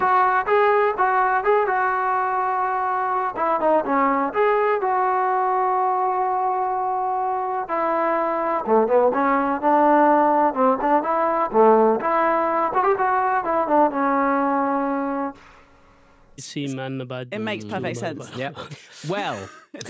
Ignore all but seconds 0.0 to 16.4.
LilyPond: \new Staff \with { instrumentName = "trombone" } { \time 4/4 \tempo 4 = 125 fis'4 gis'4 fis'4 gis'8 fis'8~ | fis'2. e'8 dis'8 | cis'4 gis'4 fis'2~ | fis'1 |
e'2 a8 b8 cis'4 | d'2 c'8 d'8 e'4 | a4 e'4. fis'16 g'16 fis'4 | e'8 d'8 cis'2. | }